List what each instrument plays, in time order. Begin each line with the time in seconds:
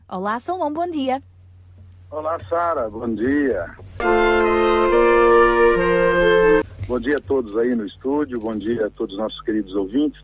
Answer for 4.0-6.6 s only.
4.00 bassoon A3, clarinet F4, viola C5, oboe F5
4.43 oboe D#5
4.89 bassoon A#3, oboe D5
5.30 viola A#4
5.74 bassoon F3, oboe C5
6.20 viola A4
6.41 clarinet D#4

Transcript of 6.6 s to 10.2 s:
Bom dia a todos aí no estúdio, bom dia a todos os nossos queridos ouvintes